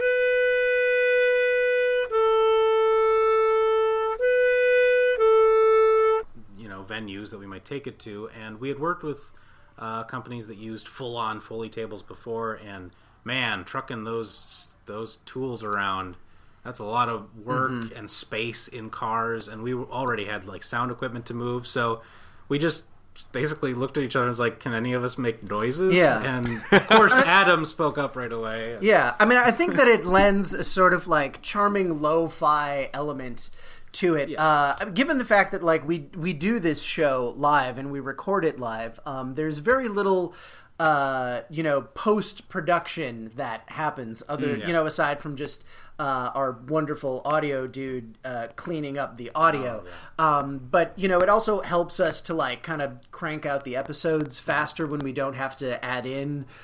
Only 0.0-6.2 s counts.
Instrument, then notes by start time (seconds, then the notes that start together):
clarinet
0.00 B4
2.10 A4
4.18 B4
5.17 A4